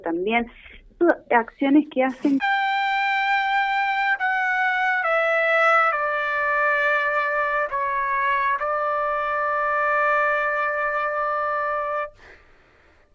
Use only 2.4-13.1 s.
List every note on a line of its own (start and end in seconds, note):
2.40 4.16 G5
4.19 5.03 F#5
5.03 5.91 E5
5.91 7.68 D5
7.70 8.58 C#5
8.59 12.12 D5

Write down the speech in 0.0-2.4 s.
también, acciones que hacen